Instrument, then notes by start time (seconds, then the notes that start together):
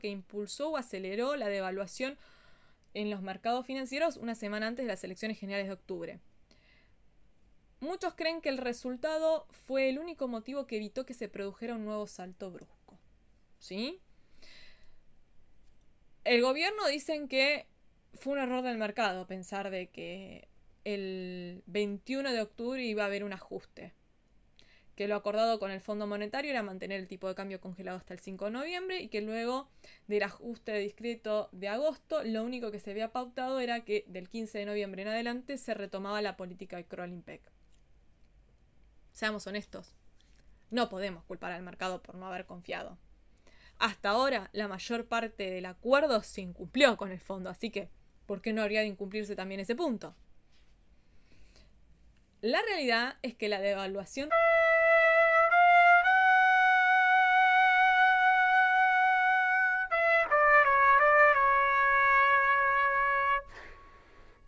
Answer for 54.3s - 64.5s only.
trumpet
54.30 E5
55.50 F5
56.03 F#5
59.90 E5
60.30 D5
60.64 C#5
60.99 D5
61.34 C#5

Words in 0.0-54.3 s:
que impulsó o aceleró la devaluación en los mercados financieros una semana antes de las elecciones generales de octubre. Muchos creen que el resultado fue el único motivo que evitó que se produjera un nuevo salto brusco. ¿Sí? El gobierno dicen que fue un error del mercado pensar de que el 21 de octubre iba a haber un ajuste. Que lo acordado con el Fondo Monetario era mantener el tipo de cambio congelado hasta el 5 de noviembre y que luego del ajuste discreto de agosto, lo único que se había pautado era que del 15 de noviembre en adelante se retomaba la política de crawling peg. Seamos honestos, no podemos culpar al mercado por no haber confiado. Hasta ahora, la mayor parte del acuerdo se incumplió con el fondo, así que, ¿por qué no habría de incumplirse también ese punto? La realidad es que la devaluación